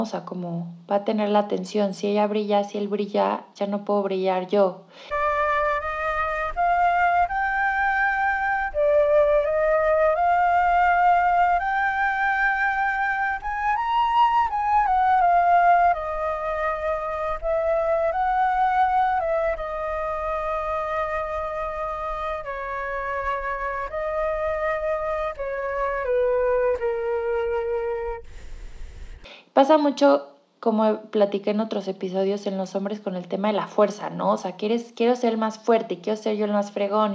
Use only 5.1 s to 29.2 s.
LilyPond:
\new Staff \with { instrumentName = "flute" } { \time 4/4 \tempo 4 = 83 d''4 dis''4 f''4 g''4~ | g''4 d''4 dis''4 f''4~ | f''4 g''2~ g''8 gis''8 | ais''4 gis''8 fis''8 f''4 dis''4~ |
dis''4 e''4 fis''4. e''8 | dis''1 | cis''2 dis''2 | cis''4 b'4 ais'2 | }